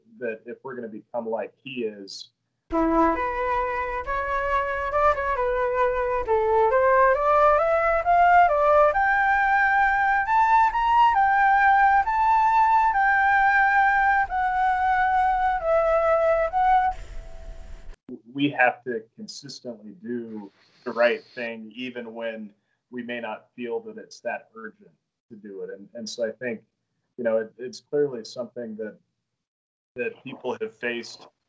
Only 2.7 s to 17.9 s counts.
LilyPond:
\new Staff \with { instrumentName = "flute" } { \time 4/4 \tempo 4 = 135 e'4 b'2 cis''4~ | cis''4 d''8 cis''8 b'2 | a'4 c''4 d''4 e''4 | f''4 d''4 g''2~ |
g''4 a''4 ais''4 g''4~ | g''4 a''2 g''4~ | g''2 fis''2~ | fis''4 e''2 fis''4 | }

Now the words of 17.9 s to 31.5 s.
we have to consistently do the right thing, even when we may not feel that it's that urgent to do it. And, and so I think, you know, it, it's clearly something that that people have faced